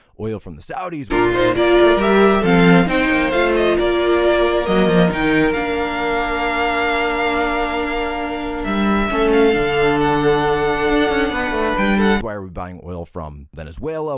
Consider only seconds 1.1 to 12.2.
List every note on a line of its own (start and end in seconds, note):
1.10 1.55 A#2
1.10 1.31 D4
1.10 1.54 F4
1.10 1.30 A#4
1.33 1.55 D#4
1.33 1.55 C5
1.55 1.77 A#3
1.55 1.99 F4
1.55 2.40 A#4
1.55 2.00 D5
1.80 1.96 A3
1.96 2.40 G3
1.96 2.43 G4
1.96 2.44 E5
2.40 2.87 F3
2.40 2.86 C4
2.40 2.85 A4
2.40 2.89 F5
2.86 3.09 C4
2.86 3.30 D#4
2.86 3.77 C5
2.86 3.31 G5
3.10 3.32 A#3
3.31 3.76 A3
3.31 4.65 F4
3.31 3.53 F5
3.55 3.77 D#5
3.78 4.67 A#3
3.78 9.10 A#4
3.78 4.66 D5
4.65 4.87 F#3
4.65 5.09 A#3
4.65 5.10 D#5
4.87 5.09 F3
5.09 5.53 D#3
5.09 5.53 D#4
5.09 5.53 G5
5.53 8.64 A#3
5.53 9.09 D4
5.53 8.64 F5
8.64 9.10 G3
8.64 9.30 E5
9.09 9.55 A3
9.09 9.52 C#4
9.09 11.31 A4
9.32 9.98 F5
9.52 10.89 D3
9.52 12.19 D4
10.00 11.77 F#5
10.89 11.09 D4
11.09 11.30 C#4
11.30 11.51 B3
11.30 11.97 B4
11.51 11.73 A3
11.77 12.21 G3
11.77 11.99 G5
11.97 12.19 A4
11.97 12.21 F#5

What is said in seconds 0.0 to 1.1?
oil from the Saudis?